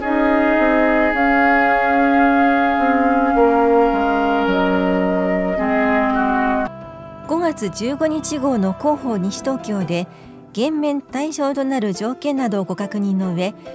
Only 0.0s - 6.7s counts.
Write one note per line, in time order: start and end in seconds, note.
0.00 0.56 C#4
0.00 1.14 D#4
0.00 3.33 G#4
0.00 1.14 D#5
0.58 1.12 C4
1.12 2.78 C#4
1.12 5.56 C#4
1.12 4.47 F5
2.78 3.33 C4
3.34 3.90 A#3
3.34 5.57 A#4
3.92 4.46 G#3
4.46 5.57 F#3
4.46 6.67 D#5
5.56 6.67 G#3
5.56 6.67 C4
5.56 6.13 G#4
6.13 6.67 F#4